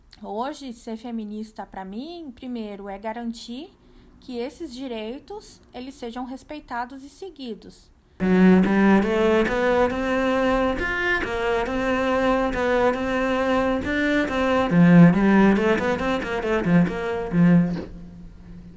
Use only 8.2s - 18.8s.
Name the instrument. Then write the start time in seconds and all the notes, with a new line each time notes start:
cello
8.20 F#3
8.65 G3
9.02 A3
9.47 B3
9.90 C4
10.79 F4
11.24 A#3
11.66 C4
12.53 B3
12.94 C4
13.84 D4
14.28 C4
14.70 F3
15.13 G3
15.56 A3
15.78 B3
15.99 C4
16.22 A#3
16.43 A3
16.64 F3
16.87 A#3
17.32 F3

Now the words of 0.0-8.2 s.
hoje ser feminista para mim, primeiro é garantir que esses direitos eles sejam respeitados e seguidos.